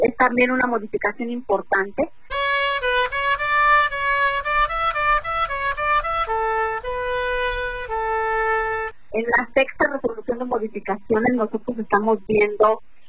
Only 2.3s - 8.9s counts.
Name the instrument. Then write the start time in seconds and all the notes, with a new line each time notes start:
oboe
2.30 C#5
2.81 B4
3.11 C#5
3.37 D5
3.90 C#5
4.44 D5
4.68 E5
4.94 D5
5.23 E5
5.48 C#5
5.76 D5
6.02 E5
6.27 A4
6.83 B4
7.88 A4